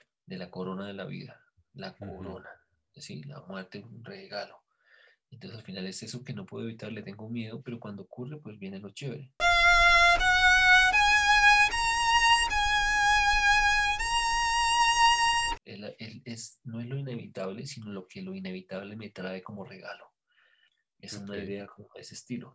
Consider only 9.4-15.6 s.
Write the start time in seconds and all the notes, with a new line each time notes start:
9.40 F5
10.19 F#5
10.92 G#5
11.71 A#5
12.50 G#5
13.98 A#5